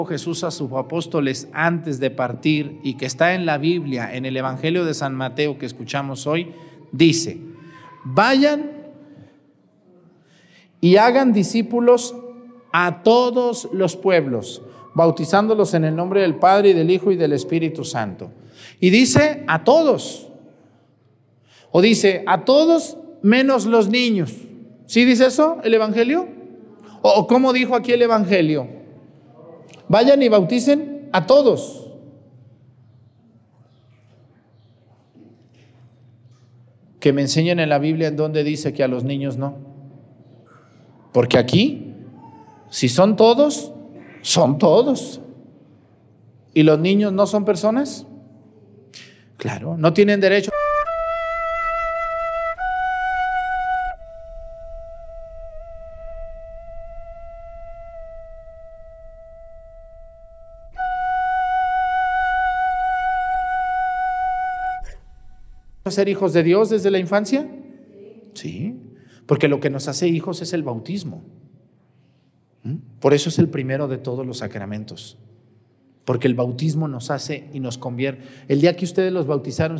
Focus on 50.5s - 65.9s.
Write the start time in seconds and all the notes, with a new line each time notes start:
50.50 D5
50.85 E5
52.57 F#5
53.91 E5
60.75 F#5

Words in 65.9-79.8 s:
a ser hijos de Dios desde la infancia? Sí, porque lo que nos hace hijos es el bautismo. ¿Mm? Por eso es el primero de todos los sacramentos. Porque el bautismo nos hace y nos convierte. El día que ustedes los bautizaron